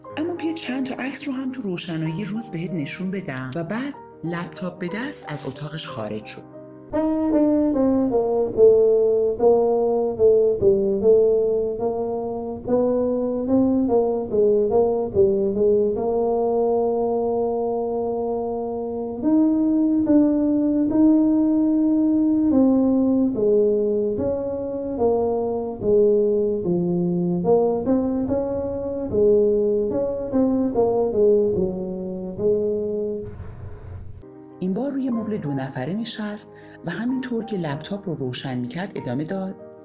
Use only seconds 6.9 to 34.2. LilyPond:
\new Staff \with { instrumentName = "tuba" } { \time 4/4 \tempo 4 = 73 dis'8 d'8 c'8 ais8 a4 ais4 | a8 g8 a4 ais4 b4 | c'8 ais8 gis8 ais8 g8 gis8 ais4~ | ais2. dis'4 |
d'4 dis'2 c'4 | gis4 cis'4 ais4 gis4 | f4 ais8 c'8 cis'4 gis4 | cis'8 c'8 ais8 gis8 fis4 gis4 | }